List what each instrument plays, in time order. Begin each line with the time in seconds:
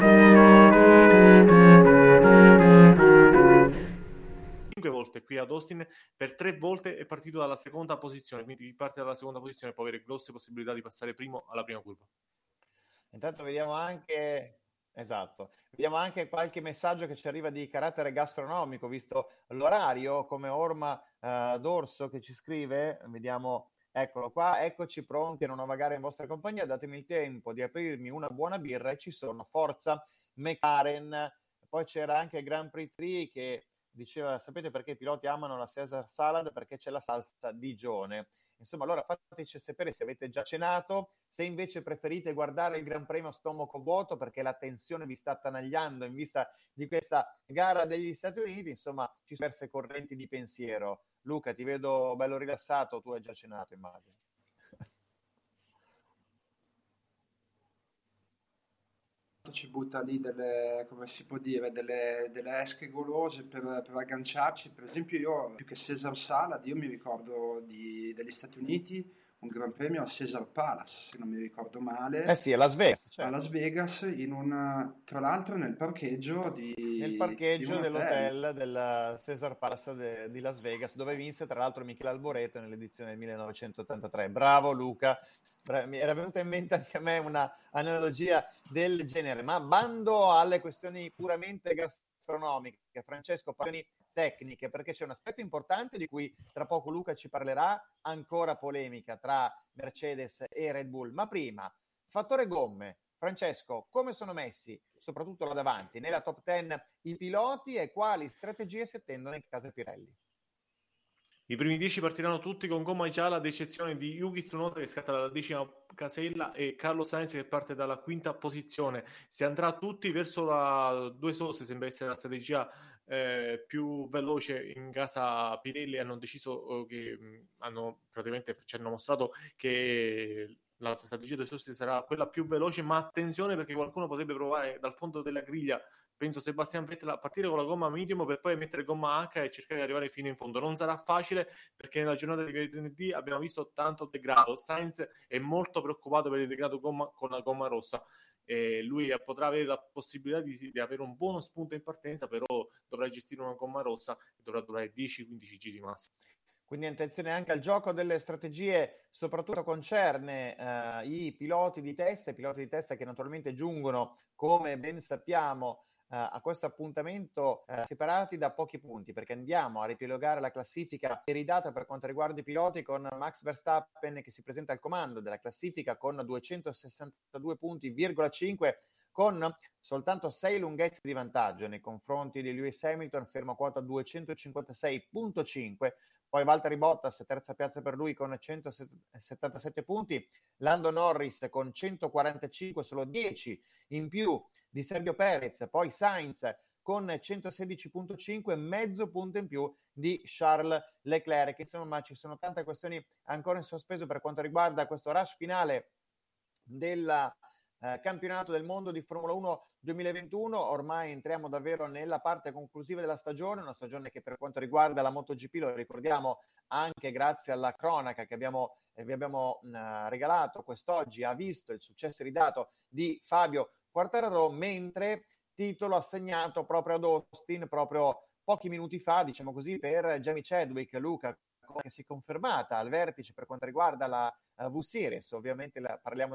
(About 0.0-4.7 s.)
0.00 cello G3, horn D#4 A#4, trumpet D#5
0.35 trumpet C#5
0.71 cello G#3, horn G#4, trumpet B4
1.11 cello F#3
1.47 cello F3, horn C#4, trumpet C#5
1.85 cello C#3, trumpet B4
2.22 cello F#3, trumpet A#4
2.58 cello F3, trumpet G#4
2.96 cello D#3, horn F#4, trumpet A#4
3.31 cello C#3, horn F4, trumpet B4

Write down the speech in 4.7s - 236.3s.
volte qui ad Austin, per tre volte è partito dalla seconda posizione, quindi chi parte dalla seconda posizione può avere grosse possibilità di passare primo alla prima curva. Intanto vediamo anche Esatto, vediamo anche qualche messaggio che ci arriva di carattere gastronomico, visto l'orario, come Orma uh, D'Orso che ci scrive, vediamo Eccolo qua, eccoci pronti a una nuova gara in vostra compagnia, datemi il tempo di aprirmi una buona birra e ci sono, forza McLaren. Poi c'era anche Grand Prix 3 che diceva, sapete perché i piloti amano la Caesar Salad? Perché c'è la salsa Digione. Insomma, allora fateci sapere se avete già cenato, se invece preferite guardare il Gran Premio a stomaco vuoto perché la tensione vi sta attanagliando in vista di questa gara degli Stati Uniti, insomma, ci sono diverse correnti di pensiero. Luca, ti vedo bello rilassato, tu hai già cenato, immagino. ci butta lì delle, come si può dire, delle, delle esche golose per, per, agganciarci. Per esempio io, più che Cesar Salad, io mi ricordo di, degli Stati Uniti un gran premio a Cesar Palace, se non mi ricordo male. Eh sì, a Las Vegas. Certo. A Las Vegas, in un, tra l'altro nel parcheggio di Nel parcheggio dell'hotel del Cesar Palace de, di Las Vegas, dove vinse tra l'altro Michele Alboreto nell'edizione del 1983. Bravo Luca, mi era venuta in mente anche a me una analogia del genere, ma bando alle questioni puramente gastronomiche astronomiche. Francesco, passioni tecniche, perché c'è un aspetto importante di cui tra poco Luca ci parlerà, ancora polemica tra Mercedes e Red Bull. Ma prima, fattore gomme. Francesco, come sono messi, soprattutto là davanti, nella top 10 i piloti e quali strategie si attendono in casa Pirelli? I primi dieci partiranno tutti con gomma gialla, ad eccezione di Yuki Tsunoda che scatta dalla decima casella e Carlo Sainz che parte dalla quinta posizione. Si andrà tutti verso la due soste, sembra essere la strategia eh, più veloce in casa Pirelli. Hanno deciso eh, che mh, hanno praticamente ci hanno mostrato che la strategia dei sosti sarà quella più veloce, ma attenzione perché qualcuno potrebbe provare dal fondo della griglia penso Sebastian Vettel a partire con la gomma medium per poi mettere gomma H e cercare di arrivare fino in fondo. Non sarà facile perché nella giornata di venerdì abbiamo visto tanto degrado. Sainz è molto preoccupato per il degrado gomma, con la gomma rossa. E lui potrà avere la possibilità di, di, avere un buono spunto in partenza, però dovrà gestire una gomma rossa e dovrà durare 10-15 giri massimo. Quindi attenzione anche al gioco delle strategie, soprattutto concerne eh, i piloti di testa, i piloti di testa che naturalmente giungono, come ben sappiamo, a questo appuntamento uh, separati da pochi punti, perché andiamo a riepilogare la classifica eridata per quanto riguarda i piloti con Max Verstappen che si presenta al comando della classifica con 262 punti,5 con soltanto 6 lunghezze di vantaggio nei confronti di Lewis Hamilton, fermo quota 256.5, poi Valtteri Bottas, terza piazza per lui con 177 punti, Lando Norris con 145, solo 10 in più di Sergio Perez, poi Sainz con 116.5, mezzo punto in più di Charles Leclerc. Insomma, ci sono tante questioni ancora in sospeso per quanto riguarda questo rush finale del eh, campionato del mondo di Formula 1 2021. Ormai entriamo davvero nella parte conclusiva della stagione, una stagione che per quanto riguarda la MotoGP, lo ricordiamo anche grazie alla cronaca che abbiamo, eh, vi abbiamo mh, regalato quest'oggi, ha visto il successo ridato di Fabio Quartararo, mentre titolo assegnato proprio ad Austin, proprio pochi minuti fa, diciamo così, per Jamie Chadwick, Luca, che si è confermata al vertice per quanto riguarda la uh, V-Series, ovviamente la, parliamo